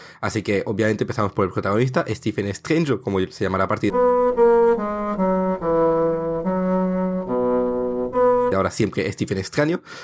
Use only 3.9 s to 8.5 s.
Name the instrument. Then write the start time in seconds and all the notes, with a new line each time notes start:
bassoon
3.90 B3
4.36 A#3
4.76 G#3
5.16 F#3
5.60 E3
6.43 F#3
7.25 B2
8.12 B3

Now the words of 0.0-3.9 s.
Así que obviamente empezamos por el protagonista, Stephen Strange, o como se llamará a partir